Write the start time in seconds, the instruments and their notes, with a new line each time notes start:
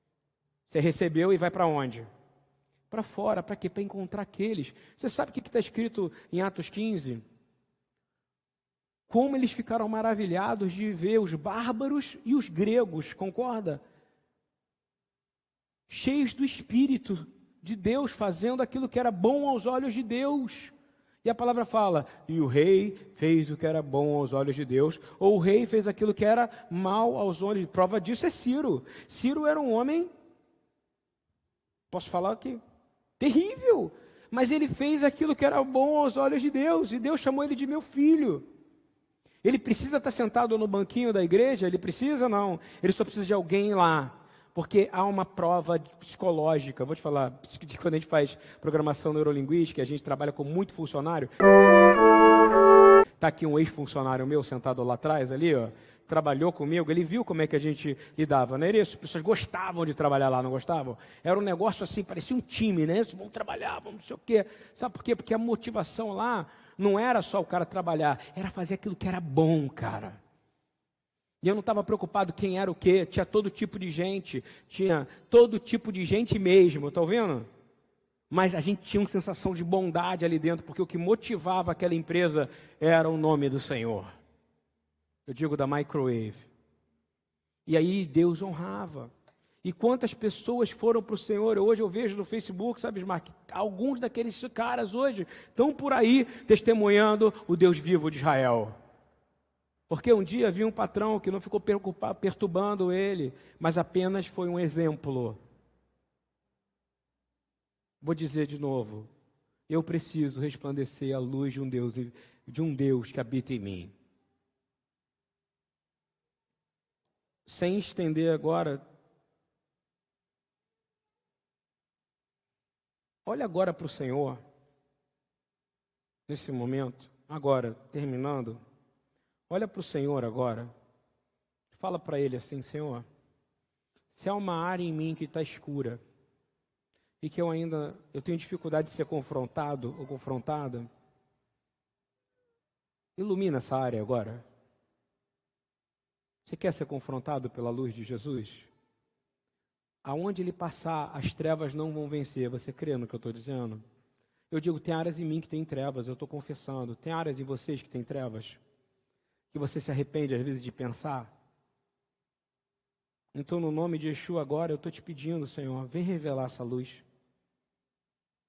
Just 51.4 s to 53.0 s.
51.40 bassoon G3, horn G4, saxophone B4, trumpet D5
51.67 horn F4
51.94 bassoon A3, horn E4, saxophone A4, trumpet C#5
52.48 horn G4, trumpet A4, saxophone C#5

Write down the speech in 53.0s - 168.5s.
Está aqui um ex-funcionário meu sentado lá atrás, ali, ó, trabalhou comigo. Ele viu como é que a gente lidava, não era isso? As pessoas gostavam de trabalhar lá, não gostavam? Era um negócio assim, parecia um time, né? Vamos trabalhar, vamos não sei o quê. Sabe por quê? Porque a motivação lá não era só o cara trabalhar, era fazer aquilo que era bom, cara. E eu não estava preocupado quem era o quê, tinha todo tipo de gente, tinha todo tipo de gente mesmo, está ouvindo? Mas a gente tinha uma sensação de bondade ali dentro, porque o que motivava aquela empresa era o nome do Senhor. Eu digo da Microwave. E aí Deus honrava. E quantas pessoas foram para o Senhor? Hoje eu vejo no Facebook, sabe, Mark? Alguns daqueles caras hoje estão por aí testemunhando o Deus vivo de Israel. Porque um dia havia um patrão que não ficou perturbando ele, mas apenas foi um exemplo. Vou dizer de novo. Eu preciso resplandecer a luz de um Deus, de um Deus que habita em mim. Sem estender agora. Olha agora para o Senhor, nesse momento, agora, terminando. Olha para o Senhor agora. Fala para Ele assim: Senhor, se há uma área em mim que está escura e que eu ainda eu tenho dificuldade de ser confrontado ou confrontada, ilumina essa área agora. Você quer ser confrontado pela luz de Jesus? Aonde ele passar, as trevas não vão vencer. Você crê no que eu estou dizendo? Eu digo, tem áreas em mim que tem trevas, eu estou confessando. Tem áreas em vocês que tem trevas? Que você se arrepende às vezes de pensar? Então, no nome de Yeshua, agora eu estou te pedindo, Senhor, vem revelar essa luz.